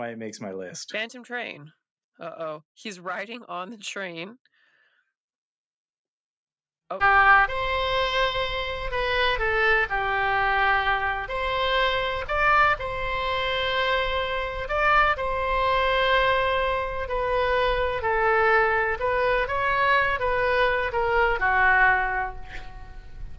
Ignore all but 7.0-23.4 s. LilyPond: \new Staff \with { instrumentName = "oboe" } { \time 4/4 \tempo 4 = 125 g'4 c''2. | b'4 a'4 g'2~ | g'4 c''2 d''4 | c''1 |
d''4 c''2.~ | c''4 b'2 a'4~ | a'4 b'4 cis''4. b'8~ | b'4 ais'4 fis'2 | }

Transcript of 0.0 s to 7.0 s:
why it makes my list. Phantom Train. Uh oh. He's riding on the train. Oh,